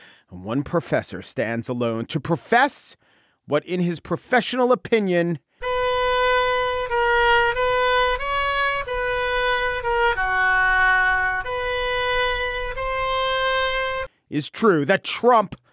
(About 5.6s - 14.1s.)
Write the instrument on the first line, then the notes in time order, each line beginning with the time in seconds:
oboe
5.62 B4
6.89 A#4
7.54 B4
8.18 C#5
8.86 B4
9.83 A#4
10.15 F#4
11.44 B4
12.76 C5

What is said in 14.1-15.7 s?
is true that Trump